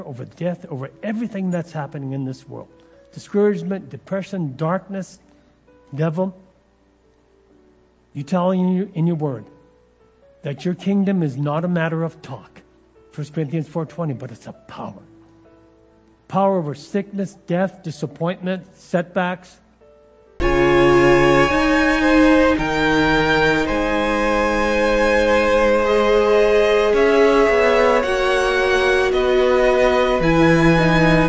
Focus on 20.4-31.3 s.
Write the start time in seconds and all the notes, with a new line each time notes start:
20.40 C#3 F4 C#5 G#5
21.50 D#4
22.01 C5
22.57 D#3 A#4 G5
23.65 G#3 C5 G#5
25.83 G#4 D#5
26.93 C#4 C#5 E5
27.49 B3
28.02 A#3 F#4 F#5
29.12 B3 B4 D#5
30.20 E3 E4 G#5
30.78 D#4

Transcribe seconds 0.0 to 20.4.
over death, over everything that's happening in this world discouragement, depression, darkness, devil. You tell in your, in your word that your kingdom is not a matter of talk. 1 Corinthians 4:20, but it's a power. Power over sickness, death, disappointment, setbacks.